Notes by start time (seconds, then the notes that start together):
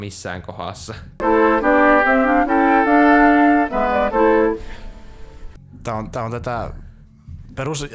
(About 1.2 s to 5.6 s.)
1.20 A3 E4 A4 C5
1.59 B3 D4 G4 D5
2.04 C4 E5
2.24 D4 F5
2.44 C#4 E4 A4 G5
2.84 D4 F5
3.68 G#3 B3 B4 E5
3.91 D5
4.11 A3 E4 A4 C5